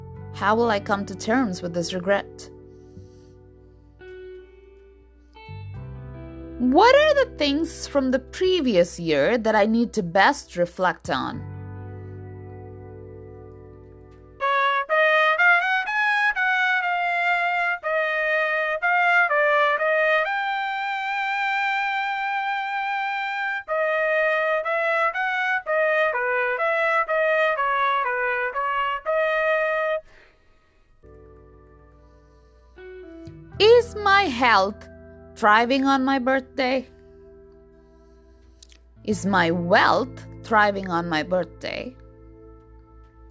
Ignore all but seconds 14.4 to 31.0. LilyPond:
\new Staff \with { instrumentName = "trumpet" } { \time 4/4 \tempo 4 = 123 cis''4 dis''4 f''8 fis''8 gis''4 | fis''4 f''2 dis''4~ | dis''4 f''4 d''4 dis''4 | g''1~ |
g''2. dis''4~ | dis''4 e''4 fis''4 dis''4 | b'4 e''4 dis''4 cis''4 | b'4 cis''4 dis''2 | }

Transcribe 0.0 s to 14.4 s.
how will I come to terms with this regret? What are the things from the previous year that I need to best reflect on?